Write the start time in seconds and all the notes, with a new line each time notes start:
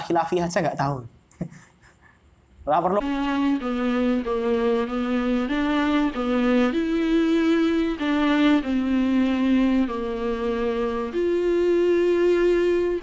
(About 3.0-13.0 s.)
3.00 C#4
3.61 B3
4.25 A#3
4.88 B3
5.48 D4
6.14 B3
6.72 E4
7.99 D4
8.62 C4
9.87 A#3
11.12 F4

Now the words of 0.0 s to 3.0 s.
khilafiyah aja nggak tahu. Ora perlu